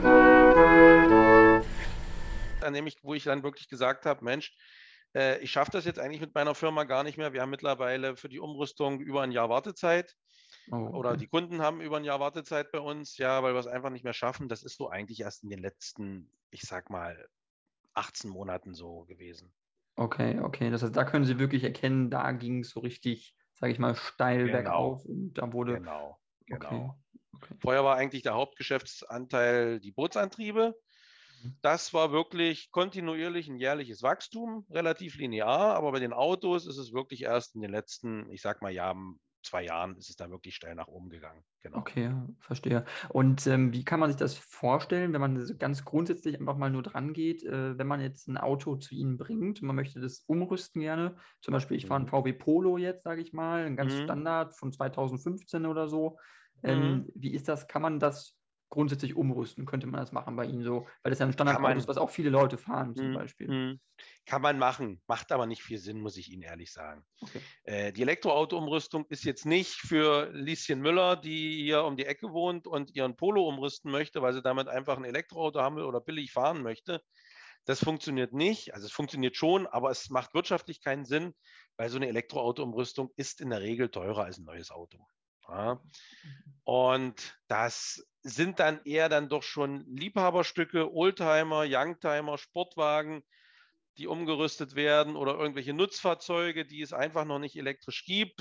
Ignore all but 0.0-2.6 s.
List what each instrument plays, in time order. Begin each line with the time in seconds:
0.00 bassoon B2, clarinet D#4, oboe F#4, flute B4
0.52 bassoon E3, clarinet E4, oboe G#4
1.07 bassoon A2, oboe A4, flute C#5